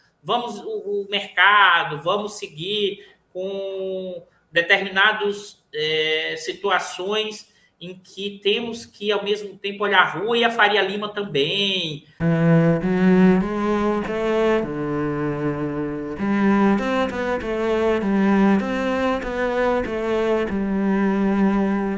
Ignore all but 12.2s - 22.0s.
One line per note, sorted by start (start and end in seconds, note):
12.20 12.81 E3
12.82 13.41 F#3
13.41 14.02 G#3
14.07 14.63 A3
14.63 16.16 D3
16.19 16.78 G3
16.78 17.09 C4
17.10 17.40 B3
17.41 18.01 A3
18.01 18.60 G3
18.60 19.21 C4
19.22 19.84 B3
19.85 20.47 A3
20.49 21.98 G3